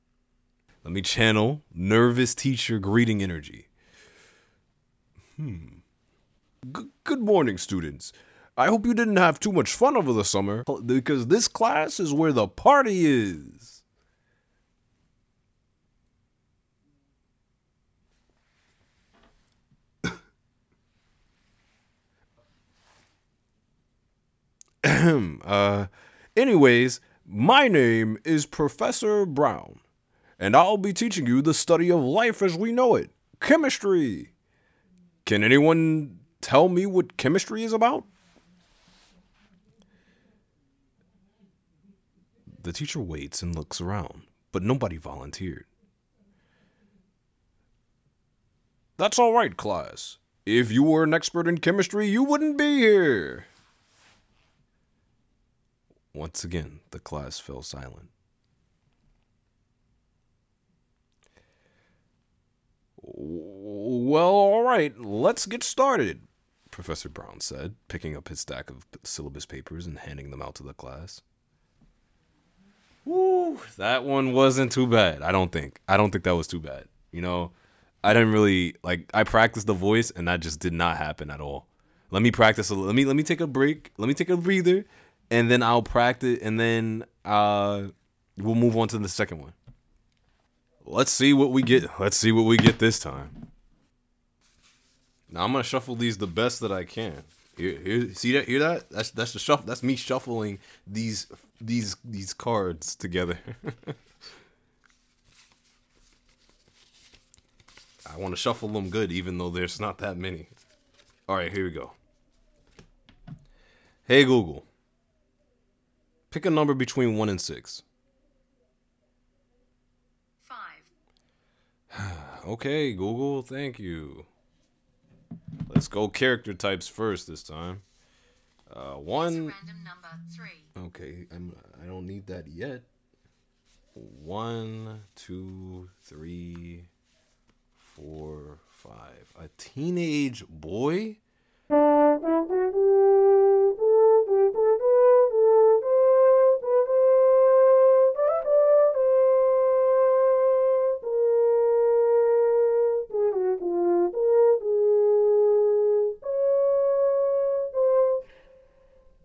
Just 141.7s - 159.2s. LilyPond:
\new Staff \with { instrumentName = "horn" } { \time 4/4 \tempo 4 = 116 d'4 e'8 fis'8 g'2 | a'4 g'8 a'8 b'4 a'4 | c''4. b'8 c''2~ | c''8 d''16 e''16 d''4 c''2~ |
c''2 ais'2~ | ais'2 gis'8 fis'8 f'4 | ais'4 gis'2. | cis''2. c''4 | }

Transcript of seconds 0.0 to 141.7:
Let me channel nervous teacher greeting energy. Hmm. G- good morning, students. I hope you didn't have too much fun over the summer because this class is where the party is. uh, anyways, my name is Professor Brown, and I'll be teaching you the study of life as we know it chemistry. Can anyone tell me what chemistry is about? The teacher waits and looks around, but nobody volunteered. That's all right, class. If you were an expert in chemistry, you wouldn't be here. Once again, the class fell silent. Well, all right, let's get started, Professor Brown said, picking up his stack of syllabus papers and handing them out to the class. Woo, that one wasn't too bad. I don't think. I don't think that was too bad. You know, I didn't really like I practiced the voice and that just did not happen at all. Let me practice a let me let me take a break. Let me take a breather and then I'll practice, and then uh, we'll move on to the second one. Let's see what we get. Let's see what we get this time. Now I'm gonna shuffle these the best that I can. Here, here, see that? Hear that? That's that's the shuffle. That's me shuffling these these these cards together. I want to shuffle them good, even though there's not that many. All right, here we go. Hey Google. Pick a number between 1 and 6. 5. Okay, Google, thank you. Let's go character types first this time. Uh, one. random number 3. Okay, I'm. I don't need that yet. One, two, three, four, five. A teenage boy.